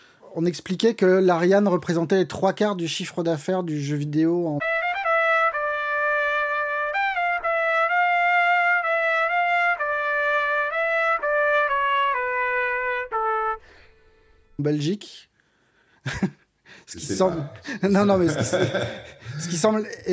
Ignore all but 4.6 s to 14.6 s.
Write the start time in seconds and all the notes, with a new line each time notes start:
4.60 E5
4.82 F5
4.94 G5
5.04 E5
5.52 D5
6.93 G5
7.15 F5
7.43 E5
7.89 F5
8.83 E5
9.29 F5
9.78 D5
10.71 E5
11.22 D5
11.68 C#5
12.14 B4
13.11 A4